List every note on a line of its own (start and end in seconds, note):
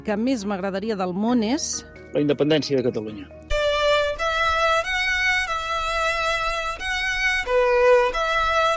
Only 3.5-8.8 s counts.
3.50 4.15 D5
4.19 4.84 E5
4.84 5.47 F#5
5.47 6.78 E5
6.79 7.45 F#5
7.46 8.12 B4
8.13 8.76 E5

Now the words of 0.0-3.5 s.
que més m'agradaria del món és... La independència de Catalunya.